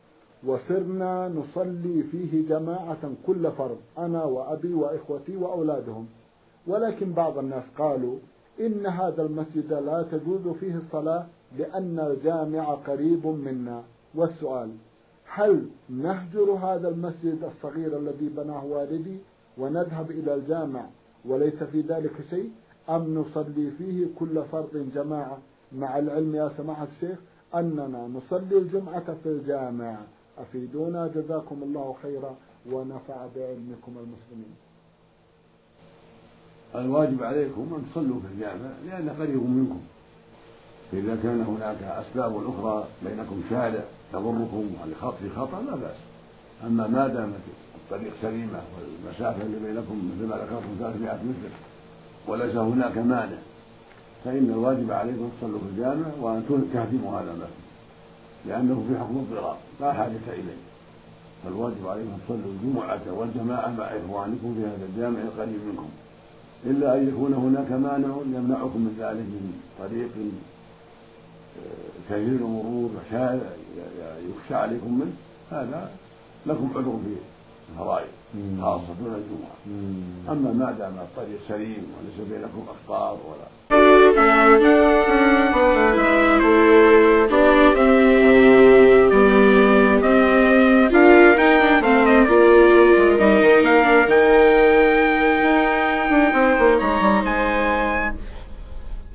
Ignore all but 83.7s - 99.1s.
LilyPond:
<<
  \new Staff \with { instrumentName = "trumpet" } { \time 4/4 \tempo 4 = 133 d''4 e''4 fis''2~ | fis''4 e''4 c''2 | d''4 e''2. | d''2 dis''2 |
f''4 g''4 f''8 dis''8 d''4~ | d''4 dis''4 f''4 g''4~ | g''1~ | g''4 ais''4 gis''2 | }
  \new Staff \with { instrumentName = "viola" } { \time 4/4 a'1 | b'2 a'2 | g'1~ | g'1 |
ais'2 c''4 ais'4~ | ais'1~ | ais'1 | c''4 cis''4 c''2 | }
  \new Staff \with { instrumentName = "viola" } { \time 4/4 fis'4 cis'4 d'2~ | d'4 e'2. | d'4 c'2. | b2 c'2 |
f'4 dis'8 d'8 c'4 f'4~ | f'4 dis'4. d'8 dis'4~ | dis'1~ | dis'1 | }
  \new Staff \with { instrumentName = "bassoon" } { \time 4/4 d'4 a4 d'4 cis'4 | b8 a8 gis4 a2 | b4 c'4 c2 | g2 c'2 |
d'4 dis'4 a4 ais4~ | ais8 gis8 g8 dis8 ais4 dis4~ | dis2 dis'4. d'8 | c'8 ais8 gis8 g8 gis2 | }
>>